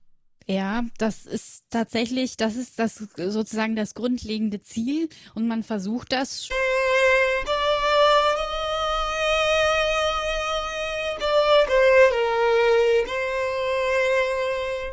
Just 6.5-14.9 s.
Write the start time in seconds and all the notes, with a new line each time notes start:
6.50 C5
7.46 D5
8.36 D#5
11.20 D5
11.68 C5
12.11 A#4
13.06 C5